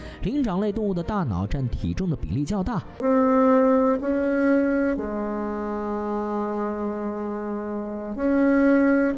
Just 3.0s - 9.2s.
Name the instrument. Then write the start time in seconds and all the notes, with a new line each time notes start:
bassoon
3.00 C4
4.00 C#4
4.96 G#3
8.15 C#4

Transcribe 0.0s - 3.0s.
灵长类动物的大脑占体重的比例较大，